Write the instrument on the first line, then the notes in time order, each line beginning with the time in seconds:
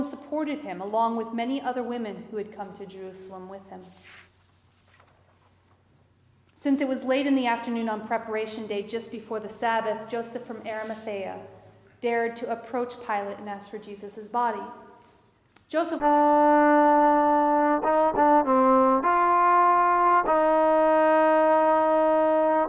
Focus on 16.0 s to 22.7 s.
trombone
16.00 D4
17.83 D#4
18.16 D4
18.44 C4
19.03 F4
20.26 D#4